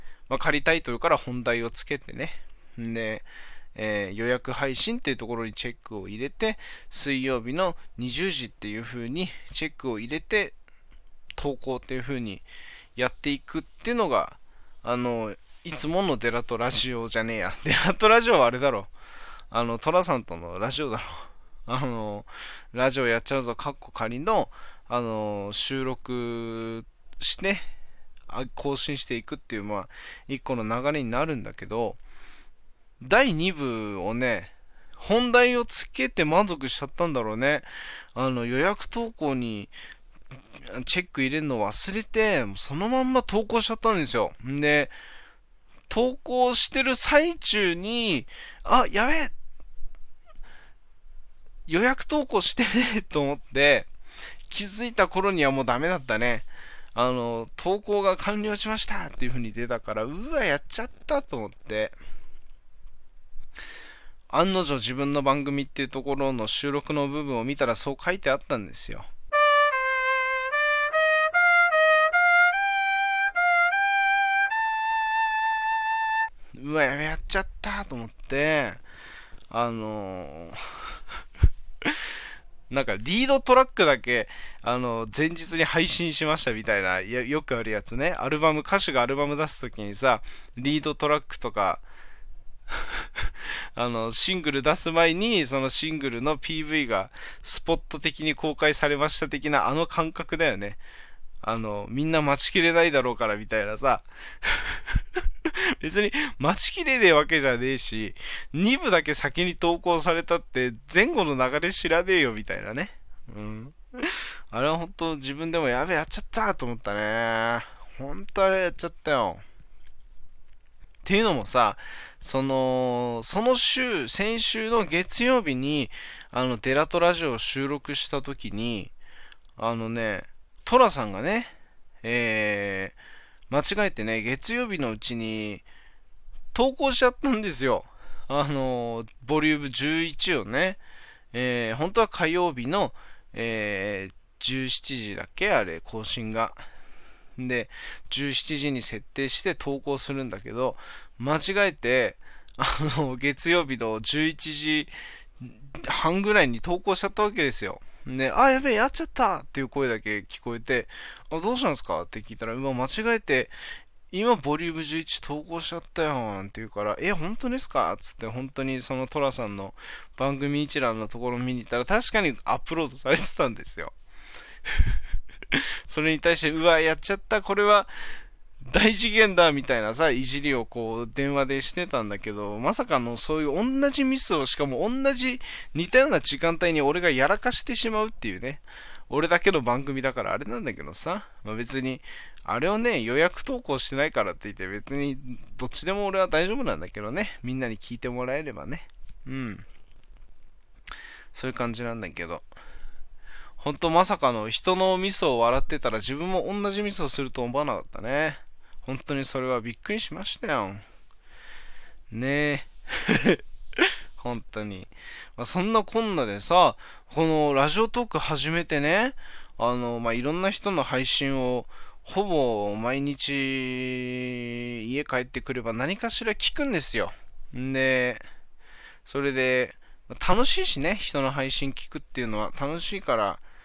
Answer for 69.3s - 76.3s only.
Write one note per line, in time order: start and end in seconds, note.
69.32 69.71 D5
69.71 70.51 C5
70.51 70.91 D5
70.92 71.32 D#5
71.33 71.70 F5
71.70 72.10 D#5
72.12 72.52 F5
72.52 73.32 G5
73.34 73.71 F5
73.71 74.50 G5
74.50 76.29 A5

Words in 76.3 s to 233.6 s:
うわ、やっちゃったと思って、あのーなんかリードトラックだけ、あの、前日に配信しましたみたいな、よくあるやつね。アルバム、歌手がアルバム出すときにさ、リードトラックとか、あの、シングル出す前に、そのシングルの PV がスポット的に公開されました的なあの感覚だよね。あの、みんな待ちきれないだろうからみたいなさ。別に待ちきれねえわけじゃねえし、2部だけ先に投稿されたって前後の流れ知らねえよみたいなね。うん。あれは本当自分でもやべえやっちゃったと思ったね。本当あれやっちゃったよ。っていうのもさ、その、その週、先週の月曜日に、あの、デラトラジオを収録した時に、あのね、トラさんがね、えー、間違えてね、月曜日のうちに投稿しちゃったんですよ。あのー、ボリューム11をね、えー、本当は火曜日の、えー、17時だっけ？あれ、更新が。で、17時に設定して投稿するんだけど、間違えて、あ の、月曜日の11時 半ぐらいに投稿しちゃったわけですよ。で、あ、やべえ、やっちゃったっていう声だけ聞こえて、あ、どうしたんですか？って聞いたら、うわ、間違えて、今ボリューム11投稿しちゃったよ、なんて言うから、え、本当ですか？つって本当にそのトラさんの番組一覧のところ見に行ったら確かにアップロードされてたんですよ。それに対して、うわ、やっちゃった、これは大事件だ、みたいなさ、いじりをこう電話でしてたんだけど、まさかのそういう同じミスを、しかも同じ似たような時間帯に俺がやらかしてしまうっていうね。俺だけの番組だからあれなんだけどさ、まあ、別に、あれをね、予約投稿してないからって言って別にどっちでも俺は大丈夫なんだけどね、みんなに聞いてもらえればね。うん。そういう感じなんだけど。ほんとまさかの人のミスを笑ってたら自分も同じミスをすると思わなかったね。本当にそれはびっくりしましたよ。ねえ。本当に。まあ、そんなこんなでさ、このラジオトーク始めてね、あの、まあ、いろんな人の配信を、ほぼ毎日家帰ってくれば何かしら聞くんですよ。んで、それで、楽しいしね、人の配信聞くっていうのは楽しいから、